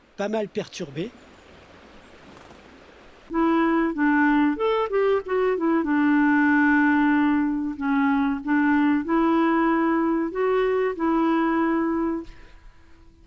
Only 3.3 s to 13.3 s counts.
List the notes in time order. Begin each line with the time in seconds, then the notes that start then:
3.30 E4
3.94 D4
4.56 A4
4.89 G4
5.25 F#4
5.57 E4
5.84 D4
7.76 C#4
8.44 D4
9.04 E4
10.31 F#4
10.95 E4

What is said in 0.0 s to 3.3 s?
pas mal perturbée.